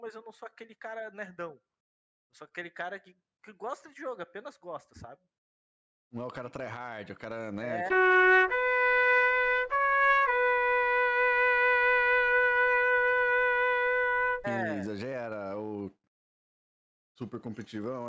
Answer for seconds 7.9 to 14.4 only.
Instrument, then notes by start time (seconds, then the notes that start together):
trumpet
7.90 F#4
8.50 B4
9.70 C#5
10.26 B4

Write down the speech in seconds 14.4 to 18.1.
que exagera, ou super competitivão.